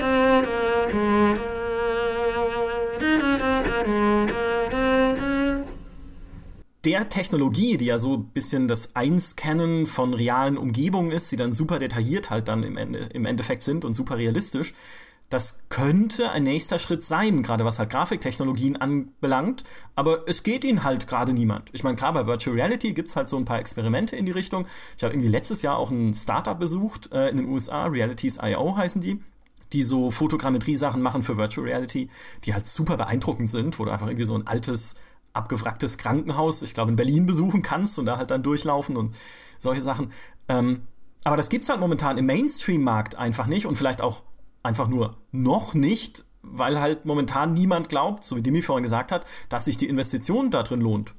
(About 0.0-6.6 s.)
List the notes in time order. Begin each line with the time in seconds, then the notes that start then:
0.00 C4
0.44 A#3
0.92 G#3
1.36 A#3
3.00 D#4
3.20 C#4
3.40 C4
3.67 A#3
3.84 G#3
4.30 A#3
4.71 C4
5.18 C#4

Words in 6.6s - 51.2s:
der Technologie, die ja so ein bisschen das Einscannen von realen Umgebungen ist, die dann super detailliert halt dann im, Ende, im Endeffekt sind und super realistisch, das könnte ein nächster Schritt sein, gerade was halt Grafiktechnologien anbelangt, aber es geht ihnen halt gerade niemand. Ich meine, klar, bei Virtual Reality gibt's halt so ein paar Experimente in die Richtung. Ich habe irgendwie letztes Jahr auch ein Startup besucht äh, in den USA, Realities.io heißen die die so Fotogrammetrie-Sachen machen für Virtual Reality, die halt super beeindruckend sind, wo du einfach irgendwie so ein altes, abgewracktes Krankenhaus, ich glaube in Berlin besuchen kannst und da halt dann durchlaufen und solche Sachen. Ähm, aber das gibt's halt momentan im Mainstream-Markt einfach nicht und vielleicht auch einfach nur noch nicht weil halt momentan niemand glaubt, so wie Demi vorhin gesagt hat, dass sich die Investition da drin lohnt.